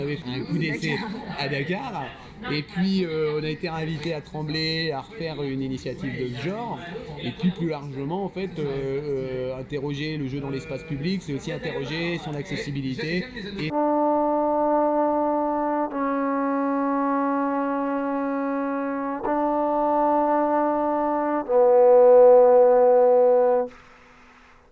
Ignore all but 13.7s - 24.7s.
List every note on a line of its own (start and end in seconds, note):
13.70 15.90 D4
15.90 19.24 C#4
19.25 21.45 D4
21.45 23.67 B3